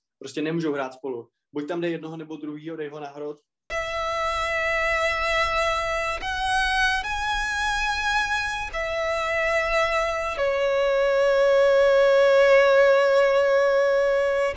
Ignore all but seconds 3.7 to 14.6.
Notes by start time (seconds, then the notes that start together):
3.70 E5
6.21 F#5
7.03 G#5
8.73 E5
10.37 C#5